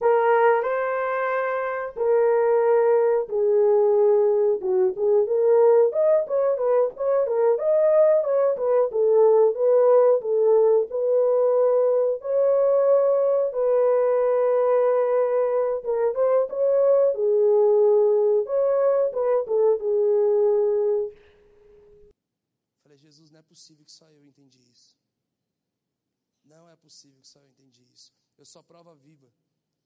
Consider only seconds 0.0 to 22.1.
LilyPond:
\new Staff \with { instrumentName = "horn" } { \time 4/4 \tempo 4 = 91 ais'4 c''2 ais'4~ | ais'4 gis'2 fis'8 gis'8 | ais'4 dis''8 cis''8 b'8 cis''8 ais'8 dis''8~ | dis''8 cis''8 b'8 a'4 b'4 a'8~ |
a'8 b'2 cis''4.~ | cis''8 b'2.~ b'8 | ais'8 c''8 cis''4 gis'2 | cis''4 b'8 a'8 gis'2 | }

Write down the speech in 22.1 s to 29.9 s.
Falei, Jesus, não é possível que só eu entendi isso. Não é possível que só eu entendi isso. Eu sou prova viva.